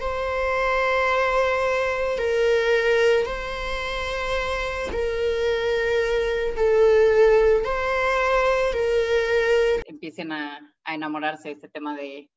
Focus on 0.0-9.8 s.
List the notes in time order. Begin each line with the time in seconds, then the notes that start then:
0.00 C5
2.18 A#4
3.25 C5
4.92 A#4
6.56 A4
7.64 C5
8.73 A#4